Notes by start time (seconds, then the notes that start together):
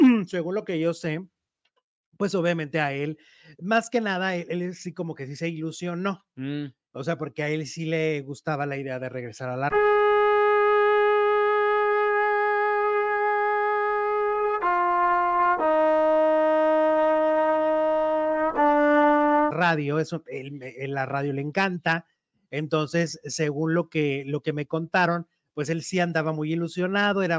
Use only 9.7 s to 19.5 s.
9.71 G#4
14.61 F4
15.59 D#4
18.56 D4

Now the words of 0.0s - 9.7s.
según lo que yo sé, pues obviamente a él, más que nada, él, él sí como que sí se ilusionó. Mm, O sea, porque a él sí le gustaba la idea de regresar a la